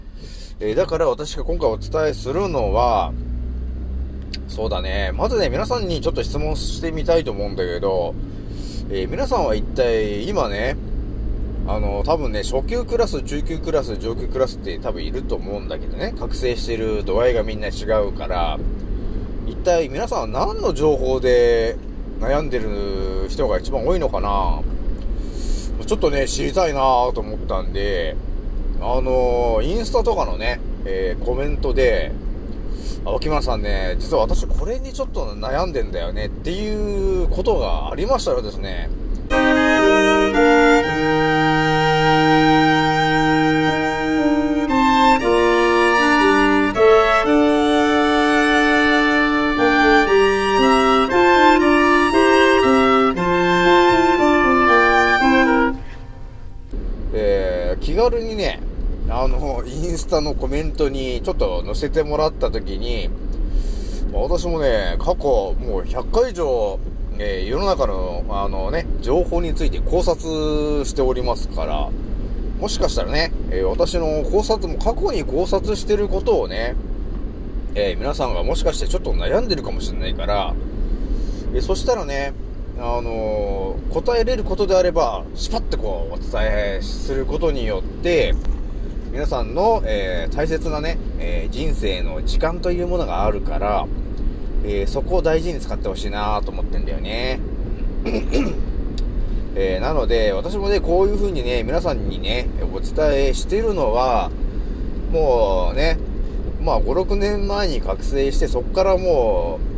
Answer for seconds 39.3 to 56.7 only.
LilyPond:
<<
  \new Staff \with { instrumentName = "violin" } { \time 4/4 \tempo 4 = 117 dis''2 f''4 g''4~ | g''1~ | g''2~ g''8 a''4 ais''8~ | ais''2~ ais''8 e''4 fis''8~ |
fis''1 | g''4 ais''2 a''4 | ais''2. a''4~ | a''2 g''2 | }
  \new Staff \with { instrumentName = "oboe" } { \time 4/4 g'8 gis'8 ais'2.~ | ais'1~ | ais'2~ ais'8 c''4 d''8~ | d''2~ d''8 cis''4 d''8~ |
d''1~ | d''2 e''4 c''4 | d''4 c''4 e''4 c''4~ | c''4 d''2 c''8 ais'8 | }
  \new Staff \with { instrumentName = "clarinet" } { \time 4/4 dis'2 d'4 dis'4~ | dis'1~ | dis'2.~ dis'8 f'8~ | f'4 d'4. a'4.~ |
a'1 | d'4 g'2 f'4~ | f'4 g'2 f'4~ | f'2. e'4 | }
  \new Staff \with { instrumentName = "tuba" } { \time 4/4 c'4 g4 ais4 dis4~ | dis1~ | dis8 dis'4 d'4 c'4 ais8~ | ais4. g4 a4 d'8~ |
d'1 | ais8 a8 g4 c'4 f'8 dis'8 | d'4 e'4 c'4 f4 | f'8 e'8 d'8 c'8 ais4 c'4 | }
>>